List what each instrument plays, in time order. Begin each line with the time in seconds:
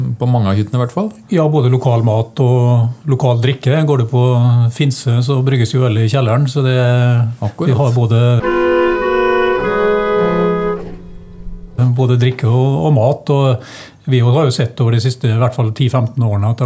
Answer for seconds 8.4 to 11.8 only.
8.40 double bass G#3, horn B3, clarinet F4, oboe B4
8.99 horn A#3, clarinet F#4
9.59 double bass F#3, horn G#3, clarinet G#4
10.19 double bass F3